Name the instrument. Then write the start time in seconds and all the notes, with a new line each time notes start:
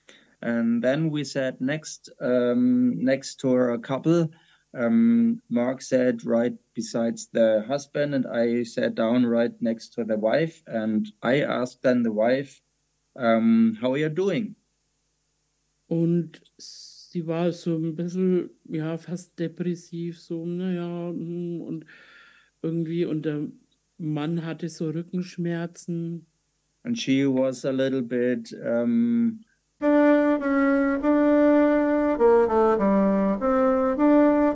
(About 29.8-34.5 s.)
bassoon
29.81 D4
30.39 C#4
31.02 D4
32.18 A#3
32.47 A3
32.78 G3
33.40 C4
33.96 D4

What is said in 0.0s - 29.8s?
and then we sat next um, next to a couple. Um, Mark sat right besides the husband, and I sat down right next to the wife. And I asked then the wife, um, "How are you doing?" Und sie war so ein bisschen, ja, fast depressiv, so, naja, hm, und irgendwie, und der Mann hatte so Rückenschmerzen. And she was a little bit, um,